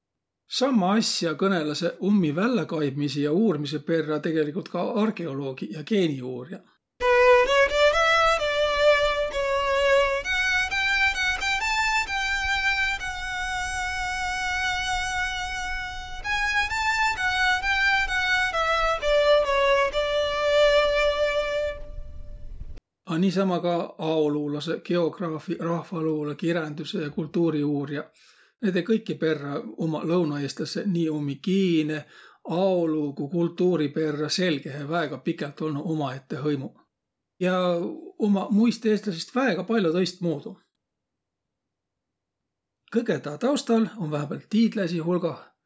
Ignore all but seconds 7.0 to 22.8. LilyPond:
\new Staff \with { instrumentName = "violin" } { \time 4/4 \tempo 4 = 130 b'4 cis''8 d''8 e''4 d''4~ | d''4 cis''2 fis''4 | g''4 fis''8 g''8 a''4 g''4~ | g''4 fis''2.~ |
fis''1 | gis''4 a''4 fis''4 g''4 | fis''4 e''4 d''4 cis''4 | d''1 | }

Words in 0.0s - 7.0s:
Samma asja kõnõlasõq ummi välläkaibmiisi ja uurmise perrä tegeligult ka arheoloogiq ja geeniuurijaq